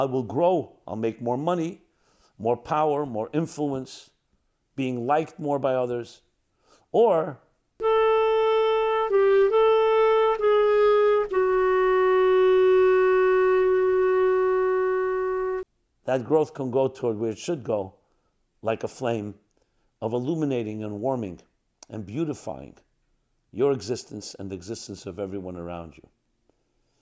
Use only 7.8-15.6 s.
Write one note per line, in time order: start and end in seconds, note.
7.80 9.10 A4
9.10 9.50 G4
9.50 10.37 A4
10.38 11.25 G#4
11.30 15.63 F#4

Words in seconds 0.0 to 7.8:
will grow. I'll make more money, more power, more influence, being liked more by others. Or